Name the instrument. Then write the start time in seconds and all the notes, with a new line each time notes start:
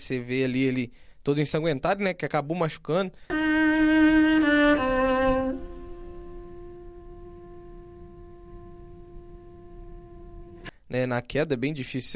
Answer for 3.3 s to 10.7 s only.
cello
3.30 D#4
4.41 D4
4.77 C4
5.51 F4